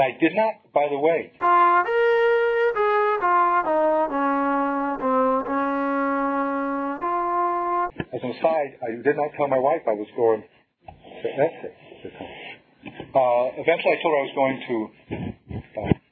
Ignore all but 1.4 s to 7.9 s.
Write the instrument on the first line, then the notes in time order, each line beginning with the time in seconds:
trombone
1.41 F4
1.85 A#4
2.74 G#4
3.20 F4
3.64 D#4
4.09 C#4
5.00 C4
5.46 C#4
7.01 F4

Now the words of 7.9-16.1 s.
as an aside, I did not tell my wife I was going to SA. Uh, eventually I told her I was going to uh,